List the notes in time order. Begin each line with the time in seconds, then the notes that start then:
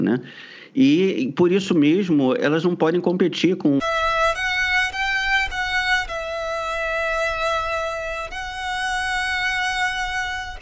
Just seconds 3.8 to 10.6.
3.80 E5
4.35 F#5
4.92 G5
5.51 F#5
6.07 E5
8.30 F#5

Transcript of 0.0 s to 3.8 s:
né e por isso mesmo elas não podem competir com